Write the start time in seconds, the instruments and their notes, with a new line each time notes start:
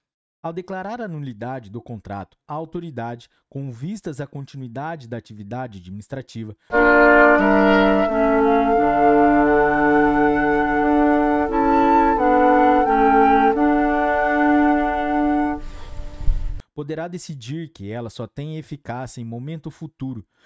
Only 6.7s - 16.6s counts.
6.70 bassoon A#3, clarinet D4, oboe F4, flute D5
7.37 bassoon G3, oboe A#4, flute E5
8.07 bassoon A3, clarinet C#4, oboe A4
8.43 flute F5
8.75 bassoon D3, clarinet D4
9.44 flute F#5
10.80 bassoon D4
11.48 bassoon C#4, clarinet E4, flute A5
12.15 bassoon B3, clarinet D4, flute F#5
12.85 bassoon A3, clarinet C#4, flute G5
13.53 bassoon D4, clarinet D4, flute F#5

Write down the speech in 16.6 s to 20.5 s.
poderá decidir que ela só tenha eficácia em momento futuro,